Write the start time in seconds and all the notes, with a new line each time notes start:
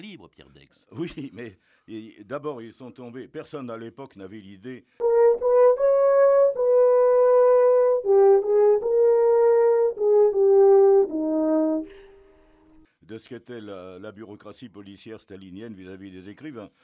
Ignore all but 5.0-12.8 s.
5.00 A#4
5.40 B4
5.77 C#5
6.55 B4
8.04 G4
8.42 G#4
8.81 A#4
9.97 G#4
10.32 G4
11.09 D#4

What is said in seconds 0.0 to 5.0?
libre, Pierre Dex. Oui, mais d'abord ils sont tombés. Personne à l'époque n'avait l'idée